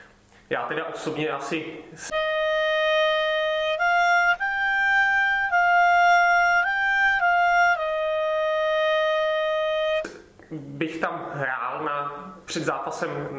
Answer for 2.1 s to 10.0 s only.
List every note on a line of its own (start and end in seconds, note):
2.11 3.78 D#5
3.78 4.35 F5
4.39 5.50 G5
5.50 6.63 F5
6.63 7.20 G5
7.20 7.76 F5
7.76 10.02 D#5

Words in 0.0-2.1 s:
Já teda osobně asi